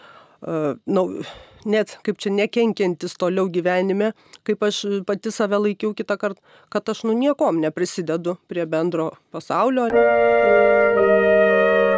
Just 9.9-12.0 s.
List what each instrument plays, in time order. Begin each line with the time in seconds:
9.90 tuba A#3, trombone A#4, horn D5, trumpet F5
10.42 tuba G#3
10.94 tuba G3, horn D#5, trumpet D#5
11.48 horn C#5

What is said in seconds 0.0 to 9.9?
nau, net kaip čia nekenkiantis toliau gyvenime, kaip aš pati save laikiau kitą kartą, kad aš nu niekom neprisidedu prie bendro pasaulio